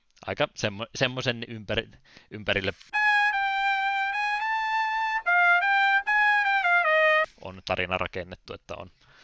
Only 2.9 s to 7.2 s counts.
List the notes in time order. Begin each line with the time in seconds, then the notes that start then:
2.92 G#5
3.32 G5
4.13 G#5
4.40 A5
5.25 F5
5.61 G5
6.05 G#5
6.44 G5
6.63 F5
6.84 D#5